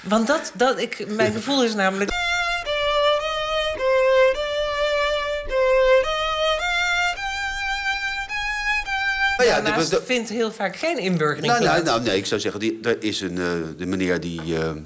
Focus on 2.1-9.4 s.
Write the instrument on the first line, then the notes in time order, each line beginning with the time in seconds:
violin
2.10 F5
2.65 D5
3.19 D#5
3.78 C5
4.34 D5
5.49 C5
6.03 D#5
6.59 F5
7.16 G5
8.28 G#5
8.85 G5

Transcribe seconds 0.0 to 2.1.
Want dat, dat ik, mijn gevoel is namelijk...